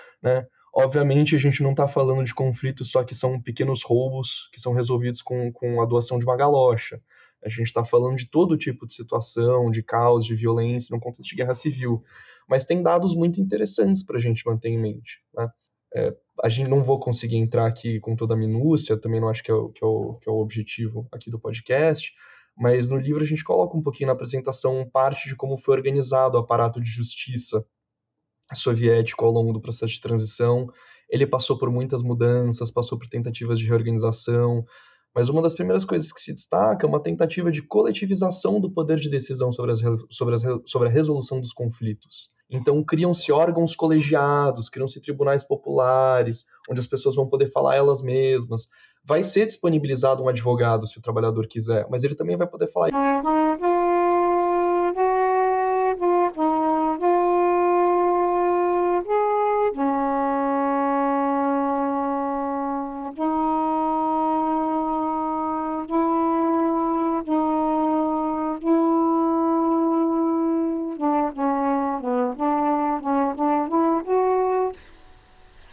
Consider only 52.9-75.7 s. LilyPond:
\new Staff \with { instrumentName = "saxophone" } { \time 4/4 \tempo 4 = 88 cis'8 dis'8 f'2 fis'4~ | fis'8 f'8 dis'4 f'2~ | f'4 gis'4 cis'2~ | cis'2. dis'4~ |
dis'2. e'4~ | e'4 dis'2 e'4~ | e'2~ e'8 d'8 cis'4 | b8 d'4 cis'8 d'8 e'8 fis'4 | }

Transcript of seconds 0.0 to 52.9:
né? Obviamente, a gente não está falando de conflitos só que são pequenos roubos que são resolvidos com, com a doação de uma galocha. A gente está falando de todo tipo de situação, de caos, de violência, no contexto de guerra civil. Mas tem dados muito interessantes para a gente manter em mente. Né? É, a gente não vou conseguir entrar aqui com toda a minúcia, também não acho que é, o, que, é o, que é o objetivo aqui do podcast, mas no livro a gente coloca um pouquinho na apresentação parte de como foi organizado o aparato de justiça soviético ao longo do processo de transição. Ele passou por muitas mudanças, passou por tentativas de reorganização, mas uma das primeiras coisas que se destaca é uma tentativa de coletivização do poder de decisão sobre, as, sobre, as, sobre a resolução dos conflitos. Então, criam-se órgãos colegiados, criam-se tribunais populares, onde as pessoas vão poder falar elas mesmas. Vai ser disponibilizado um advogado, se o trabalhador quiser, mas ele também vai poder falar